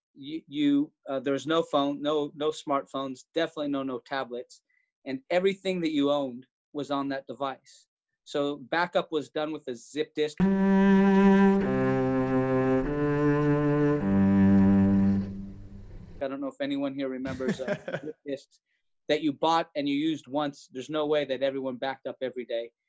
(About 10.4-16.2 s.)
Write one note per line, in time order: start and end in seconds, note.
10.40 11.60 G3
11.64 12.84 C3
12.84 14.00 D3
14.00 15.20 G2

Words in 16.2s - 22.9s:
I don't know if anyone here remembers uh, zip disks that you bought and you used once. There's no way that everyone backed up every day.